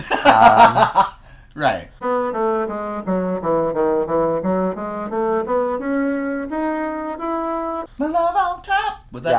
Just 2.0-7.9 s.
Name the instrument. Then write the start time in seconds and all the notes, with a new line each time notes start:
bassoon
2.01 B3
2.33 A3
2.67 G#3
3.06 F#3
3.41 E3
3.73 D#3
4.06 E3
4.43 F#3
4.75 G#3
5.09 A3
5.46 B3
5.79 C#4
6.50 D#4
7.18 E4